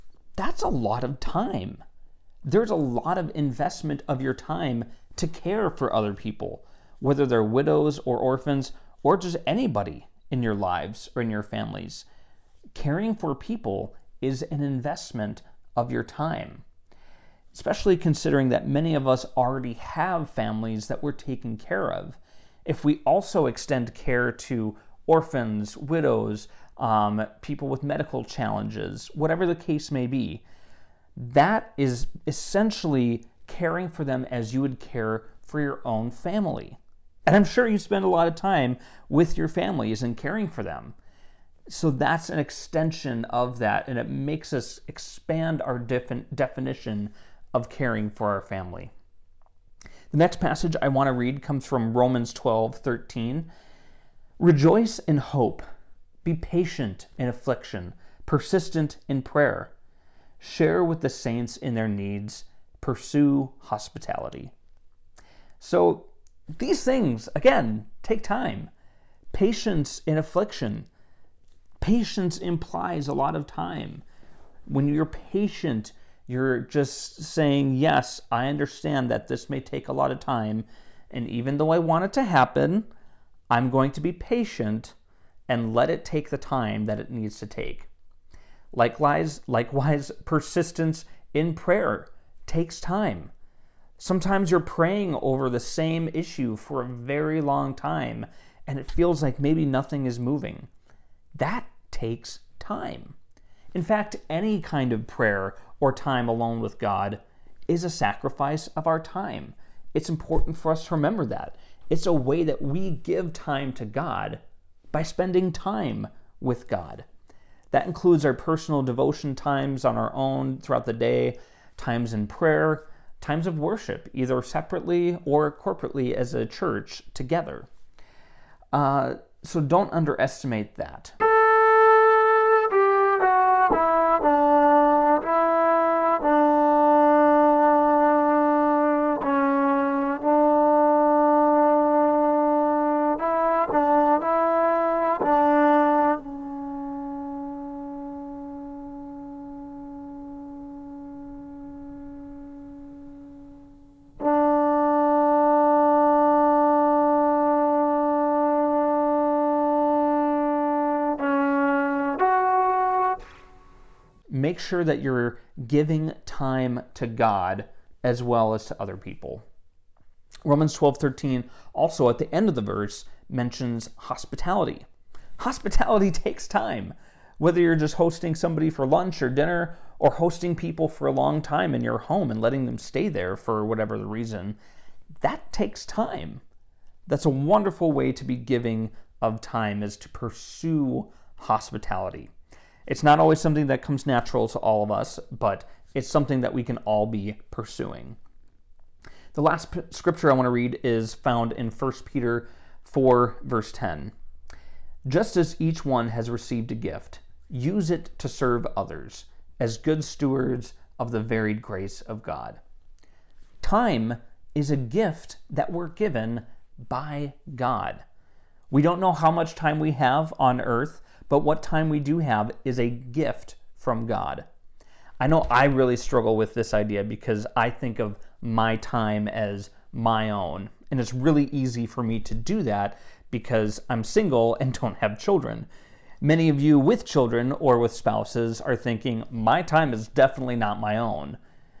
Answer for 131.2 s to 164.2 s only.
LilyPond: \new Staff \with { instrumentName = "trombone" } { \time 4/4 \tempo 4 = 60 a'4. g'8 fis'8 e'8 d'4 | e'4 d'2. | cis'4 d'2. | e'8 d'8 e'4 d'4 cis'4~ |
cis'1~ | cis'2. d'4~ | d'1~ | d'2 cis'4 fis'4 | }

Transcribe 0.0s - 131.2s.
that's a lot of time. There's a lot of investment of your time to care for other people, whether they're widows or orphans or just anybody in your lives or in your families. Caring for people is an investment of your time, especially considering that many of us already have families that we're taking care of. If we also extend care to orphans, widows, um, people with medical challenges, whatever the case may be. That is essentially caring for them as you would care for your own family. And I'm sure you spend a lot of time with your families and caring for them. So that's an extension of that, and it makes us expand our defin- definition of caring for our family. The next passage I want to read comes from Romans 12 13. Rejoice in hope. Be patient in affliction, persistent in prayer. Share with the saints in their needs. Pursue hospitality. So, these things, again, take time. Patience in affliction. Patience implies a lot of time. When you're patient, you're just saying, Yes, I understand that this may take a lot of time. And even though I want it to happen, I'm going to be patient and let it take the time that it needs to take. Likewise, likewise persistence in prayer takes time. Sometimes you're praying over the same issue for a very long time and it feels like maybe nothing is moving. That takes time. In fact, any kind of prayer or time alone with God is a sacrifice of our time. It's important for us to remember that. It's a way that we give time to God by spending time with God. That includes our personal devotion times on our own throughout the day, times in prayer, times of worship, either separately or corporately as a church together. Uh, so don't underestimate that.